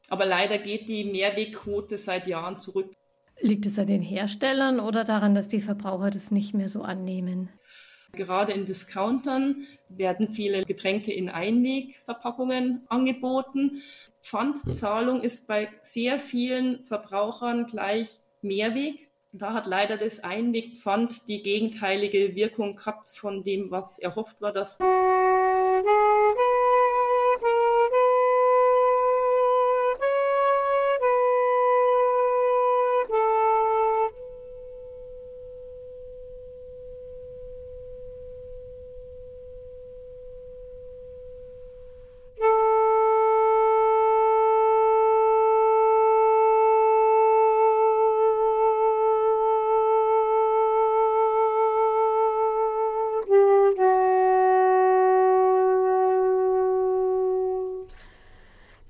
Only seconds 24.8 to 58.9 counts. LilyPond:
\new Staff \with { instrumentName = "saxophone" } { \time 4/4 \tempo 4 = 58 fis'4 gis'8 b'4 ais'8 b'4~ | b'4 cis''4 b'2 | a'4 b'2.~ | b'1~ |
b'4 a'2.~ | a'1~ | a'2.~ a'8 g'8 | fis'1 | }